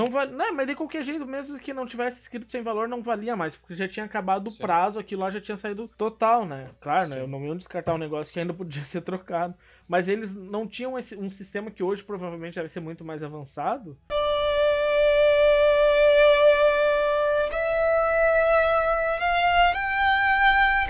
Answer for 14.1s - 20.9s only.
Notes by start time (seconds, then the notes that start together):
14.10 D5
17.51 E5
19.20 F5
19.74 G5